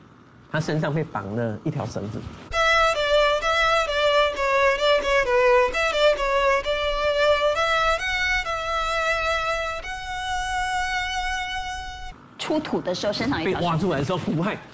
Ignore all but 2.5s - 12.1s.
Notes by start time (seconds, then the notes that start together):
2.52 E5
2.95 D5
3.41 E5
3.87 D5
4.35 C#5
4.78 D5
5.03 C#5
5.25 B4
5.73 E5
5.92 D5
6.17 C#5
6.64 D5
7.55 E5
7.99 F#5
8.44 E5
9.83 F#5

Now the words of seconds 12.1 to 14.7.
出土的时候身上一条被挖出来的时候骨骸